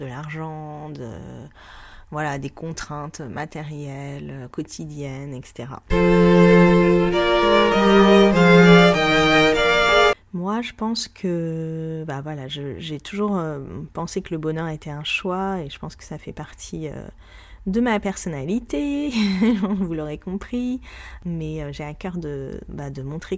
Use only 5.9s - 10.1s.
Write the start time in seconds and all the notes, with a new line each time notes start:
5.90 F3 F4 A4 C5
7.11 A#3 A#4 D5
7.41 G#3
7.71 G3 G4 D#5
8.31 F3 G#4 C5 F5
8.65 D5
8.93 D#3 A#4 D#5 G5
9.53 A#3 D5 F5
9.87 G#4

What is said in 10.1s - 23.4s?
Moi, je pense que, bah voilà, j'ai toujours euh, pensé que le bonheur était un choix et je pense que ça fait partie euh, de ma personnalité, vous l'aurez compris, mais j'ai à cœur de, bah, de montrer